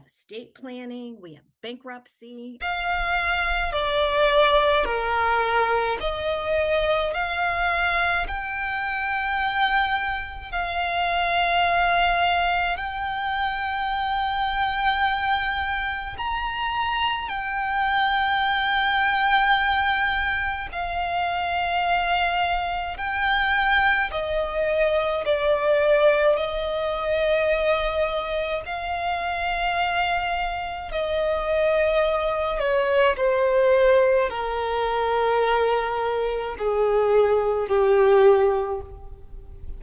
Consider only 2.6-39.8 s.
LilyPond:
\new Staff \with { instrumentName = "violin" } { \time 4/4 \tempo 4 = 53 f''4 d''4 ais'4 dis''4 | f''4 g''2 f''4~ | f''4 g''2. | ais''4 g''2. |
f''2 g''4 dis''4 | d''4 dis''2 f''4~ | f''4 dis''4. cis''8 c''4 | ais'2 gis'4 g'4 | }